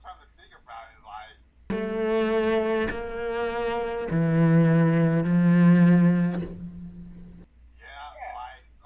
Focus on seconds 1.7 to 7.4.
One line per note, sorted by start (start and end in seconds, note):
1.70 2.88 A3
2.90 4.07 A#3
4.10 5.23 E3
5.23 6.41 F3